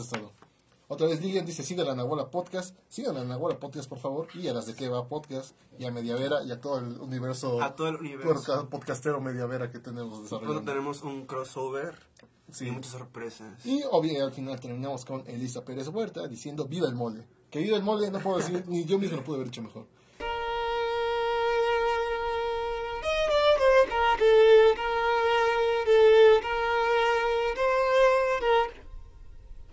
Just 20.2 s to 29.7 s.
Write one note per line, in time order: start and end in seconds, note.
20.20 23.02 A#4
23.02 23.30 D#5
23.30 23.58 D5
23.58 23.87 C5
23.89 24.18 A#4
24.19 24.75 A4
24.76 25.85 A#4
25.85 26.41 A4
26.42 27.55 A#4
27.55 28.40 C5
28.40 28.69 A#4